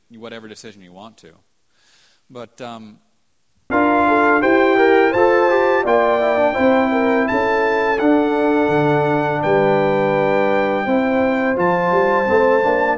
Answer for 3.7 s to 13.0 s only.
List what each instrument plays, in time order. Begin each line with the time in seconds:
3.70 tuba D4, trombone F4, horn A#4, trumpet F5
4.07 horn A4
4.41 tuba E4, horn G4, trombone C5, trumpet G5
4.77 trombone A#4
5.10 tuba F4, trombone A4, horn C5, trumpet A5
5.49 trombone G4
5.83 tuba A#3, trombone F4, horn D5, trumpet G5
6.20 trombone E4
6.36 trombone D4
6.53 tuba C4, trombone E4, horn C5
6.91 horn A#4
7.27 tuba C#4, horn A4, trumpet A5
7.98 tuba D4, trombone D4, trumpet F#5
8.68 tuba D3
9.41 tuba G3, horn B4, trumpet G5
10.85 tuba C4, trombone E4, horn C5
11.56 tuba F3, trombone F4, trumpet A5
11.91 tuba G3
12.25 tuba A3, trombone C4
12.63 tuba A#3, trombone D4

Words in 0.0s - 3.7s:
whatever decision you want to. But um,